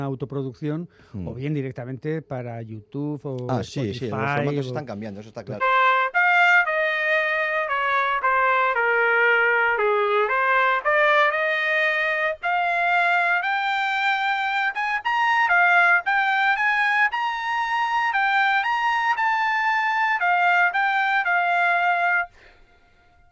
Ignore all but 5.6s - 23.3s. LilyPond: \new Staff \with { instrumentName = "trumpet" } { \time 4/4 \tempo 4 = 115 c''4 f''4 dis''2 | cis''4 c''4 ais'2 | gis'4 c''4 d''4 dis''4~ | dis''4 f''2 g''4~ |
g''4. gis''8 ais''4 f''4 | g''4 gis''4 ais''2 | g''4 ais''4 a''2 | f''4 g''4 f''2 | }